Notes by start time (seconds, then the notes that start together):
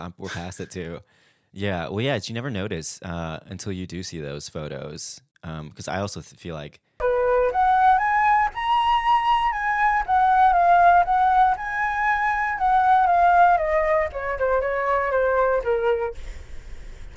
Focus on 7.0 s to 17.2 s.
7.00 B4
7.51 F#5
7.98 G#5
8.54 A#5
9.52 G#5
10.06 F#5
10.52 F5
11.04 F#5
11.56 G#5
12.58 F#5
13.06 F5
13.57 D#5
14.12 C#5
14.38 C5
14.60 C#5
15.11 C5
15.63 A#4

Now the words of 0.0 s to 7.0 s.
we're, we're past it too. Yeah. Well, yeah, it's, you never notice uh, until you do see those photos. um Because I also th- feel like